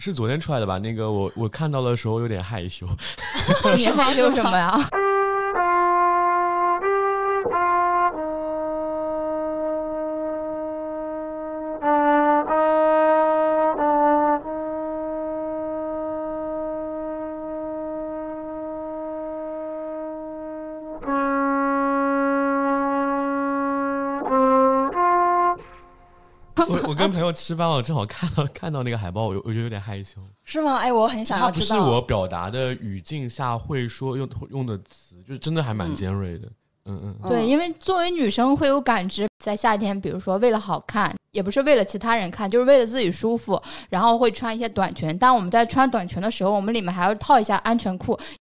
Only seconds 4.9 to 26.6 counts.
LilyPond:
\new Staff \with { instrumentName = "trombone" } { \time 4/4 \tempo 4 = 93 g'4 f'2 g'4 | f'4 dis'2.~ | dis'2~ dis'8. d'4 dis'16~ | dis'4.~ dis'16 d'4 dis'4~ dis'16~ |
dis'1~ | dis'1~ | dis'4 cis'2.~ | cis'2 c'4 f'4 | }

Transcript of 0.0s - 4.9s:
是昨天出来的吧？那个我我看到的时候有点害羞。你害羞什么呀？